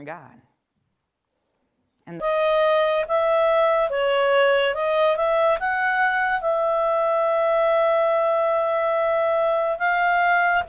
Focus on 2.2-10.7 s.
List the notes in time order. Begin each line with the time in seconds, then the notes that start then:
2.20 D#5
3.08 E5
3.89 C#5
4.74 D#5
5.16 E5
5.59 F#5
6.41 E5
9.78 F5